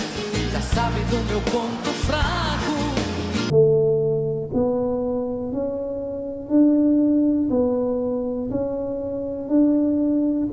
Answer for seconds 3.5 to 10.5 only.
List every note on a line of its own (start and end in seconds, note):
3.50 4.50 A3
4.53 5.52 B3
5.52 6.49 C#4
6.49 7.49 D4
7.50 8.50 B3
8.50 9.48 C#4
9.48 10.48 D4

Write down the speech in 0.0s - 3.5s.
Já sabe do meu ponto fraco,